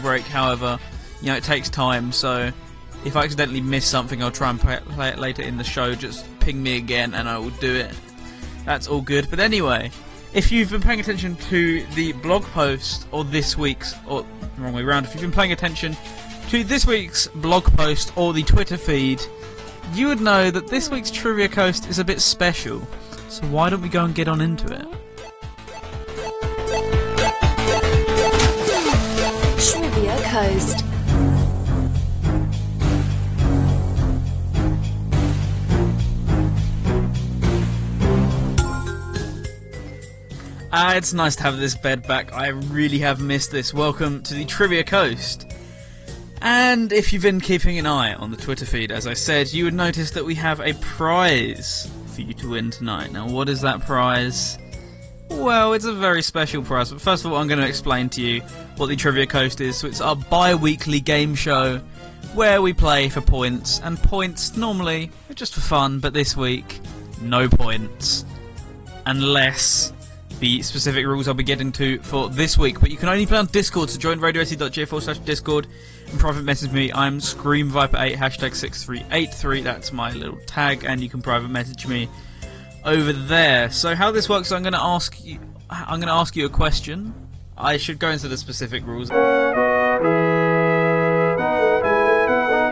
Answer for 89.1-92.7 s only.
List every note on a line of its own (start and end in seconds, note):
89.10 89.54 A#3
89.10 89.55 C#4
89.10 89.56 C#5
89.10 89.52 F#5
89.52 89.99 B3
89.52 90.00 F#4
89.52 92.46 B4
89.52 89.98 D#5
89.99 91.34 E3
89.99 91.37 G#4
89.99 91.37 E5
91.37 91.58 B3
91.37 91.81 D#4
91.37 91.82 F#5
91.58 91.81 A3
91.81 92.05 G#3
91.81 92.48 E4
91.81 92.27 G#5
92.05 92.27 A3
92.27 92.71 B3
92.27 92.71 F#5
92.46 92.71 D#4
92.46 92.68 A4